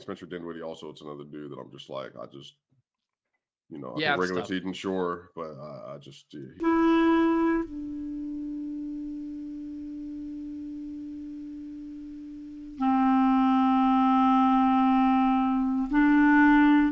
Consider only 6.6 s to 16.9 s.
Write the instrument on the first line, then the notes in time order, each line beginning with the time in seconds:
clarinet
6.60 E4
7.63 D4
12.78 C4
15.90 D4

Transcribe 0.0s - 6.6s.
Spencer Dinwiddie also it's another dude that I'm just like I just you know Yeah, regular season sure, but I, I just he